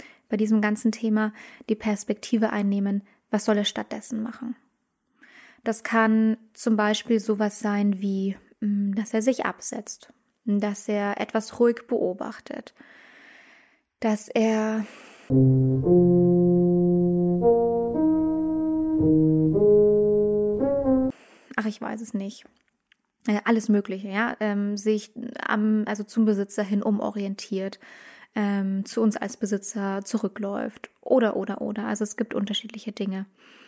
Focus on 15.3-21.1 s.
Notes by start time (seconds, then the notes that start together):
15.30 C3
15.85 F3
17.41 A#3
17.94 D#4
18.99 D#3
19.53 G#3
20.59 C#4
20.84 C4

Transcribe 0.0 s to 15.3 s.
bei diesem ganzen Thema die Perspektive einnehmen, was soll er stattdessen machen. Das kann zum Beispiel sowas sein wie, mm, dass er sich absetzt, dass er etwas ruhig beobachtet, dass er,